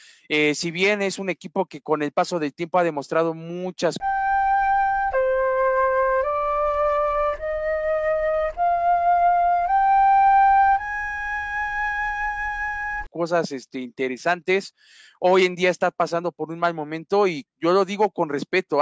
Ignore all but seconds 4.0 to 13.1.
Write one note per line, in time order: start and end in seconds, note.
4.00 5.12 G5
5.12 6.22 C5
6.22 7.36 D5
7.38 8.51 D#5
8.55 9.67 F5
9.67 10.77 G5
10.77 13.04 G#5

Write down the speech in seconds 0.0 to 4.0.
Eh, si bien es un equipo que con el paso del tiempo ha demostrado muchas